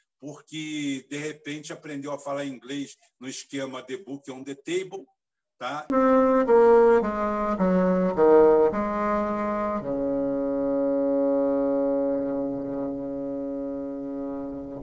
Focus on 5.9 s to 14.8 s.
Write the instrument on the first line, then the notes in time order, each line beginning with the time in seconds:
bassoon
5.90 C4
6.46 A#3
7.01 G#3
7.58 F#3
8.15 D#3
8.71 G#3
9.80 C#3